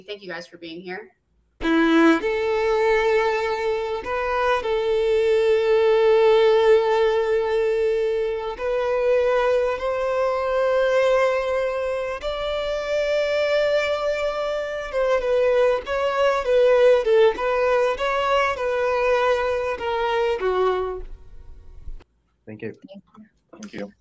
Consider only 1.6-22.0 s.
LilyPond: \new Staff \with { instrumentName = "violin" } { \time 4/4 \tempo 4 = 99 e'4 a'2. | b'4 a'2.~ | a'2.~ a'8 b'8~ | b'4. c''2~ c''8~ |
c''4. d''2~ d''8~ | d''2 c''8 b'4 cis''8~ | cis''8 b'4 a'8 b'4 cis''4 | b'2 ais'4 fis'4 | }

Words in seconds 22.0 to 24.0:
Thank you. Thank you.